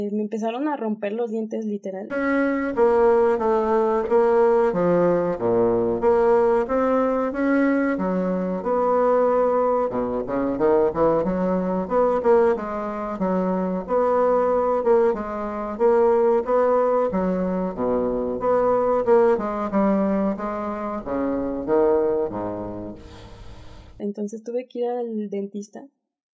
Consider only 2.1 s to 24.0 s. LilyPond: \new Staff \with { instrumentName = "bassoon" } { \time 4/4 \tempo 4 = 92 cis'4 ais4 a4 ais4 | f4 ais,4 ais4 c'4 | cis'4 fis4 b2 | b,8 cis8 dis8 e8 fis4 b8 ais8 |
gis4 fis4 b4. ais8 | gis4 ais4 b4 fis4 | b,4 b4 ais8 gis8 g4 | gis4 cis4 dis4 gis,4 | }